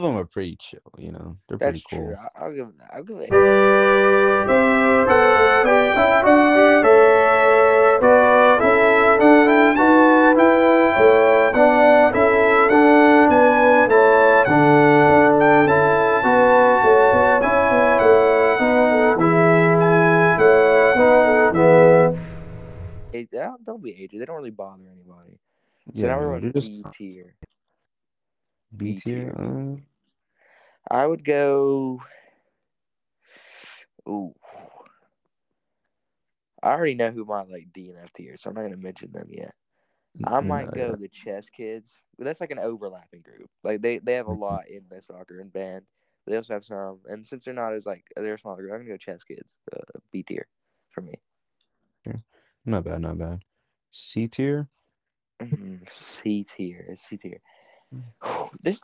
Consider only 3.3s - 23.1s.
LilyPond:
<<
  \new Staff \with { instrumentName = "trumpet" } { \time 4/4 \tempo 4 = 102 d''2 e''4 fis''4 | g''4 fis''4 e''2 | d''4 e''4 fis''8 g''8 a''4 | g''2 fis''4 e''4 |
fis''4 gis''4 a''4 fis''4~ | fis''8 g''8 a''2. | gis''4 fis''2 e''4 | gis''4 fis''2 e''4 | }
  \new Staff \with { instrumentName = "horn" } { \time 4/4 b'2 c''2 | d''8 e''8 d''4 cis''2 | b'4 a'2 b'4~ | b'4 cis''4 d''4 a'4~ |
a'4 b'4 cis''4 a'4~ | a'2 b'4 cis''4~ | cis''2 b'8 a'8 gis'4~ | gis'4 cis''4 b'8 a'8 gis'4 | }
  \new Staff \with { instrumentName = "trombone" } { \time 4/4 g'2. a'4 | g'8 e'8 fis'8 g'8 a'2 | fis'4 e'4 d'8 e'8 fis'4 | e'2 d'4 e'4 |
d'2 e'4 d'4~ | d'4 e'4 fis'2 | e'2 dis'4 e'4~ | e'2 dis'4 b4 | }
  \new Staff \with { instrumentName = "tuba" } { \time 4/4 g2 c'4 b8 a8 | b8 cis'8 d'4 a2 | b4 cis'4 d'4 dis'4 | e'4 a4 b4 cis'4 |
d'4 b4 a4 d4 | d'4 cis'4 b4 a8 b8 | cis'8 b8 a4 b4 e4~ | e4 a4 b4 e4 | }
>>